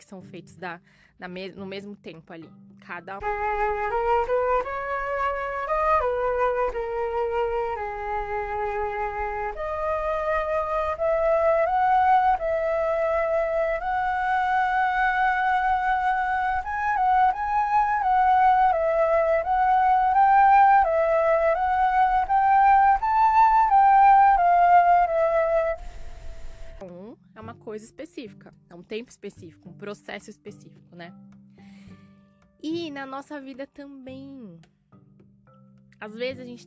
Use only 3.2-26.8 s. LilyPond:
\new Staff \with { instrumentName = "flute" } { \time 4/4 \tempo 4 = 85 gis'4 ais'8 b'8 cis''4. dis''8 | b'4 ais'4. gis'4.~ | gis'4 dis''2 e''4 | fis''4 e''2 fis''4~ |
fis''2. gis''8 fis''8 | gis''4 fis''4 e''4 fis''4 | g''4 e''4 fis''4 g''4 | a''4 g''4 f''4 e''4 | }